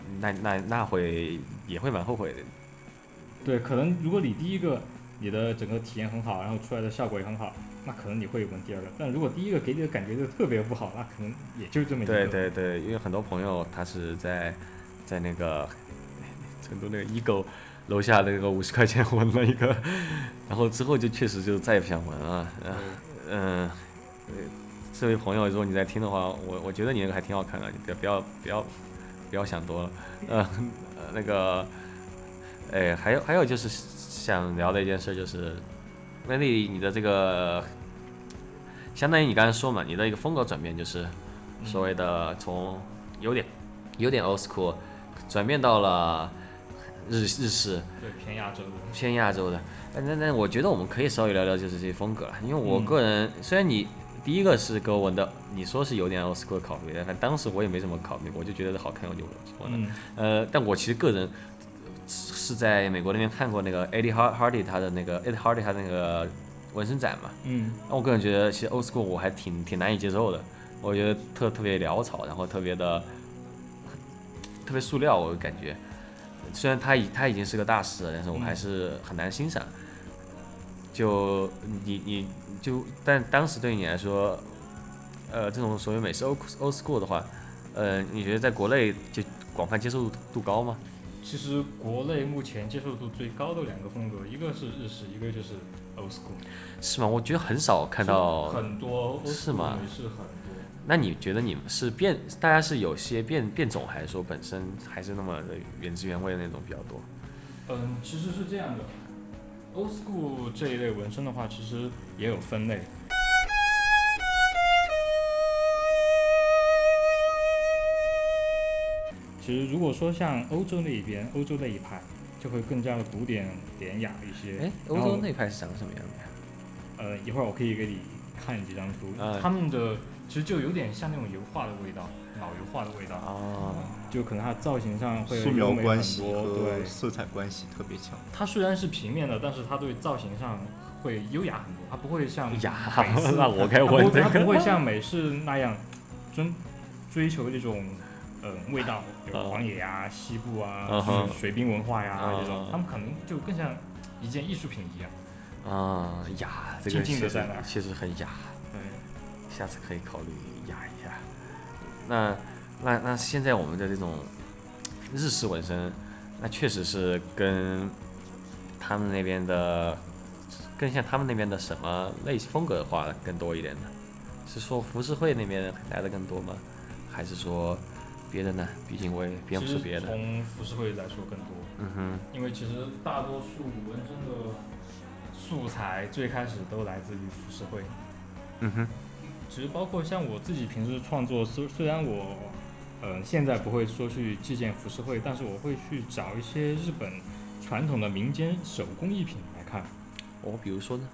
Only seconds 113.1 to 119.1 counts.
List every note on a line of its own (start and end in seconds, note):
113.10 113.45 F#5
113.48 114.18 G#5
114.19 114.54 F#5
114.54 114.88 F5
114.88 119.11 D#5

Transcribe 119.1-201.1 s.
其实如果说像欧洲那一边，欧洲那一派就会更加的古典典雅一些。哎，欧洲那一派是长什么样的呀？呃，一会儿我可以给你看几张图，嗯他们的其实就有点像那种油画的味道，老油画的味道，哦，就可能它造型上会素描美很关系对，色彩关系特别强。它虽然是平面的，但是它对造型上会优雅很多，它不会像 呀美式，那我该它不问这个。它不会像美式那样追追求这种嗯味道，比如嗯狂野呀、西部啊、嗯水水兵文化呀、嗯这种，他们可能就更像一件艺术品一样。啊，雅，这个静静确实地在那儿确实很雅，对，下次可以考虑雅一下。那那那现在我们的这种日式纹身，那确实是跟他们那边的更像他们那边的什么类型风格的话更多一点呢？是说浮世绘那边来的更多吗？还是说别的呢？毕竟我也编不出别的。从浮世绘来说更多，嗯哼，因为其实大多数纹身的素材最开始都来自于浮世绘。嗯哼，其实包括像我自己平时创作，虽虽然我，嗯、现在不会说去借鉴浮世绘，但是我会去找一些日本传统的民间手工艺品来看，我、比如说呢？